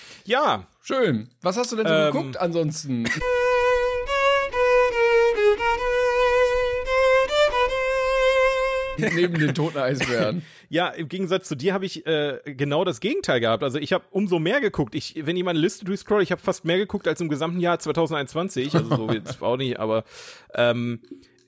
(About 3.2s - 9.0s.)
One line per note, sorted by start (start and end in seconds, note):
3.20 4.06 B4
4.06 4.49 C#5
4.52 4.91 B4
4.91 5.34 A#4
5.35 5.57 G#4
5.57 5.77 A#4
5.77 6.84 B4
6.85 7.28 C5
7.28 7.50 D5
7.51 7.68 B4
7.68 8.96 C5